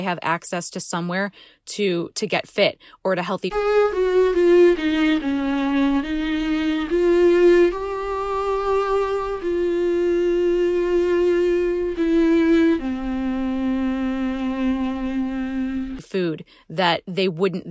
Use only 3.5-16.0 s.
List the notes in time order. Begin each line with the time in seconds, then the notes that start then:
3.51 G#4
3.92 F#4
4.33 F4
4.77 D#4
5.21 C#4
6.03 D#4
6.90 F4
7.71 G4
9.42 F4
11.97 E4
12.79 C4